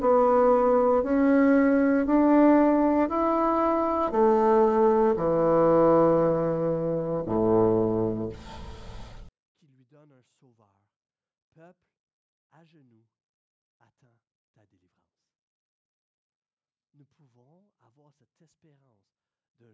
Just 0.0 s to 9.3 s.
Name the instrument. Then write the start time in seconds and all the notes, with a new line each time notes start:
bassoon
0.00 B3
1.03 C#4
2.05 D4
3.09 E4
4.11 A3
5.16 E3
7.25 A2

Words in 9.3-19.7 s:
qui lui donne un sauveur. Peuple, à genoux, attends ta délivrance. Nous pouvons avoir cette espérance d'un